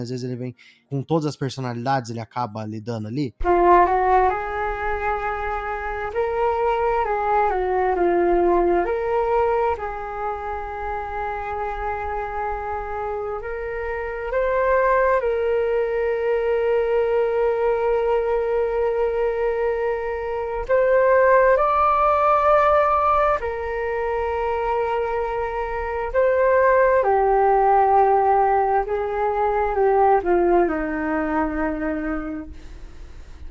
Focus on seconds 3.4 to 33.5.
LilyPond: \new Staff \with { instrumentName = "flute" } { \time 4/4 \tempo 4 = 66 f'8 fis'8 gis'2 ais'4 | gis'8 fis'8 f'4 ais'4 gis'4~ | gis'2. ais'4 | c''4 ais'2.~ |
ais'2. c''4 | d''2 ais'2~ | ais'4 c''4 g'2 | gis'4 g'8 f'8 dis'2 | }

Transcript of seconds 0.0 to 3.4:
às vezes ele vem com todas as personalidades, ele acaba lidando ali.